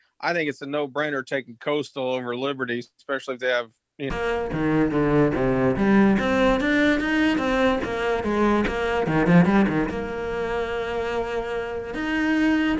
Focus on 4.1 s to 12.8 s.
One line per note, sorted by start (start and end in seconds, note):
4.10 4.50 A#3
4.52 4.91 D#3
4.91 5.32 D3
5.34 5.76 C3
5.76 6.17 G3
6.19 6.60 C4
6.60 7.00 D4
7.00 7.37 D#4
7.37 7.79 C4
7.84 8.23 A#3
8.23 8.64 G#3
8.67 9.06 A#3
9.06 9.26 D#3
9.26 9.45 F3
9.45 9.66 G3
9.68 9.88 D#3
9.89 11.94 A#3
11.94 12.77 D#4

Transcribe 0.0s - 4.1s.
I think it's a no brainer taking Coastal over Liberty, especially if they have you